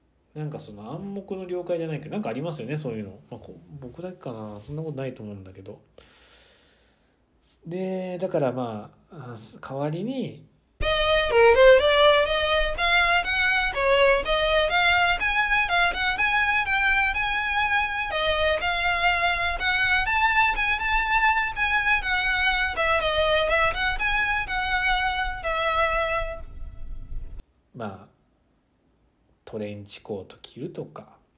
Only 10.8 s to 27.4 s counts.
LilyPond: \new Staff \with { instrumentName = "violin" } { \time 4/4 \tempo 4 = 123 dis''4 ais'8 c''8 d''4 dis''4 | f''4 fis''4 cis''4 dis''4 | f''4 gis''4 f''8 fis''8 gis''4 | g''4 gis''2 dis''4 |
f''2 fis''4 a''4 | gis''8 a''4. gis''4 fis''4~ | fis''8 e''8 dis''4 e''8 fis''8 gis''4 | fis''2 e''2 | }